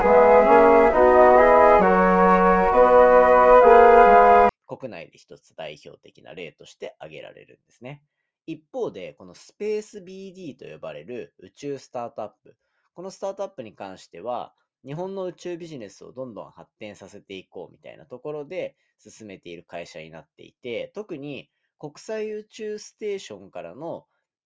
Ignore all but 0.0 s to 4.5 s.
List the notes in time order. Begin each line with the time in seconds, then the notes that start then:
0.00 G#3 B3 G#4 E5
0.45 A#3 C#4
0.90 B3 D#4 F#4 D#5
1.36 E4 G#4
1.78 F#3 F#4 A#4 C#5
2.71 B3 B4 D#5
3.60 A#3 G#4 F5
4.05 G#3